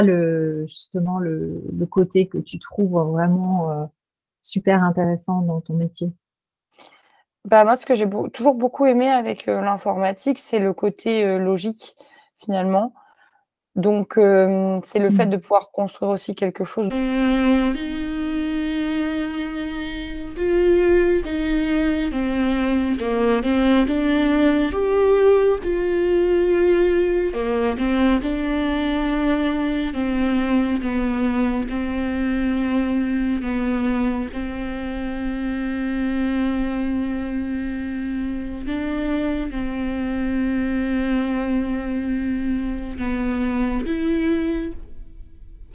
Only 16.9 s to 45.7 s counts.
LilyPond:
\new Staff \with { instrumentName = "viola" } { \time 4/4 \tempo 4 = 69 c'4 dis'2. | f'4 dis'4 c'4 ais8 c'8 | d'4 g'4 f'2 | ais8 c'8 d'2 c'4 |
b4 c'2 b4 | c'1~ | c'4 d'4 c'2~ | c'2 b4 e'4 | }